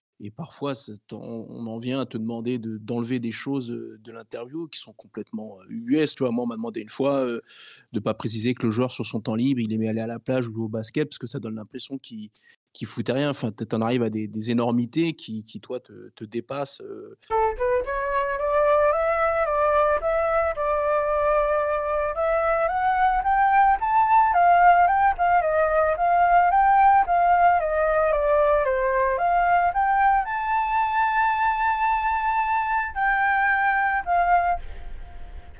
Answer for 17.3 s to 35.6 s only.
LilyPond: \new Staff \with { instrumentName = "flute" } { \time 4/4 \tempo 4 = 111 a'8 b'8 cis''4 d''4 e''4 | d''4 e''4 d''2~ | d''4 e''4 fis''4 g''4 | a''4 f''4 g''8 f''8 dis''4 |
f''4 g''4 f''4 dis''4 | d''4 c''4 f''4 g''4 | a''1~ | a''4 g''2 f''4 | }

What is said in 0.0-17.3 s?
Et, parfois, on en vient à te demander d'enlever des choses euh, de l'interview qui sont complètement US. Tu vois, moi, on m'a demandé une fois de pas préciser que le joueur, sur son temps libre, il aimait aller à la plage ou jouer au basket parce que ça donne l'impression qu'il qu foutait rien. Enfin, tu en arrives à des, énormités qui, qui, toi, te, te dépassent.